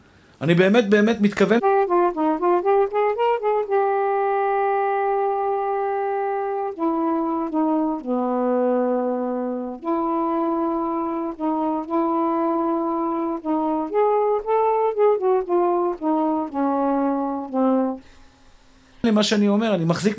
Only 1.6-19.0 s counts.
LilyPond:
\new Staff \with { instrumentName = "saxophone" } { \time 4/4 \tempo 4 = 117 g'8 f'8 dis'8 f'8 g'8 gis'8 ais'8 gis'8 | g'1~ | g'2 e'4. dis'8~ | dis'8 b2.~ b8 |
e'2. dis'4 | e'2. dis'4 | gis'4 a'4 gis'8 fis'8 f'4 | dis'4 cis'2 c'4 | }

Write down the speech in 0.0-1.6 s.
אני באמת באמת מתכוון